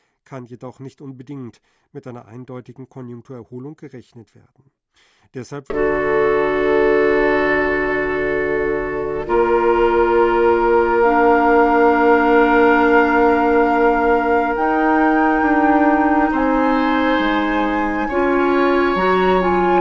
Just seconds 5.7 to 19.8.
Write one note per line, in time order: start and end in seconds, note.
5.70 9.23 D3
5.70 9.26 F#4
5.70 9.26 A4
5.70 11.01 D5
9.26 14.56 A#3
9.26 11.03 F4
9.26 16.31 A#4
11.01 14.56 D4
11.01 14.54 F5
14.55 15.42 D#4
14.55 18.09 D#4
14.55 16.31 G5
15.42 16.30 D4
16.31 17.19 C4
16.31 18.07 C5
16.31 18.96 G#5
17.19 18.07 G#3
18.08 18.95 C#4
18.08 18.97 F4
18.08 19.81 C#5
18.95 19.81 F#3
18.95 19.41 F#4
18.95 19.40 A#5
19.41 19.81 F4
19.41 19.81 G#5